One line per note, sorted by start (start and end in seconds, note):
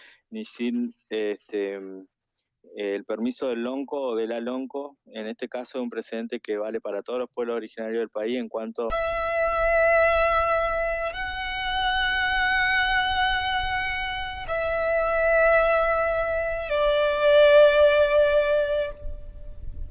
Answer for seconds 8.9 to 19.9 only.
8.90 11.12 E5
11.12 14.46 F#5
14.47 16.69 E5
16.69 18.91 D5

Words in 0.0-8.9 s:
ni sin este, el permiso del lonco o de la lonco. En este caso es un precedente que vale para todos los pueblos originarios del país en cuanto